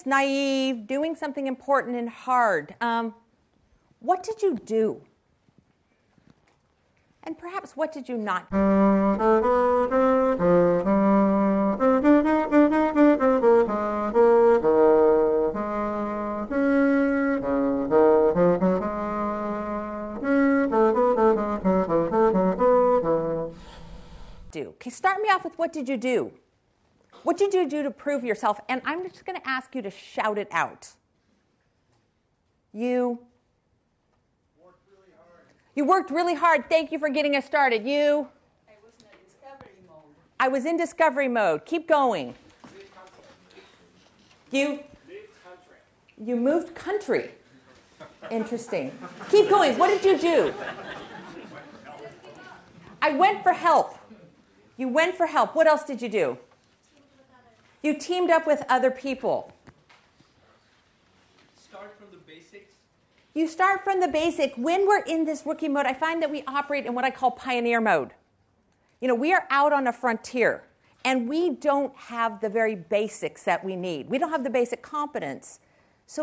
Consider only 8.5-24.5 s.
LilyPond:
\new Staff \with { instrumentName = "bassoon" } { \time 4/4 \tempo 4 = 128 g4. a8 b4 c'4 | f4 g2 c'8 d'8 | dis'8 d'8 dis'8 d'8 c'8 ais8 gis4 | ais4 dis2 gis4~ |
gis4 cis'2 cis4 | dis4 f8 fis8 gis2~ | gis4 cis'4 a8 b8 a8 gis8 | fis8 e8 a8 fis8 b4 e4 | }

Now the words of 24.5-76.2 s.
do? Okay, start me off with what did you do? What did you do to prove yourself? And I'm just going to ask you to shout it out. You worked really hard. You worked really hard. Thank you for getting us started. You I was in a discovery mode. I was in discovery mode. Keep going. You Moved country. you moved country. Interesting. Keep going. What did you do? I went for help. You went for help. What else did you do? You teamed up with other people. Start from the basics. You start from the basic. When we're in this rookie mode, I find that we operate in what I call pioneer mode. You know, we are out on a frontier and we don't have the very basics that we need. We don't have the basic competence, so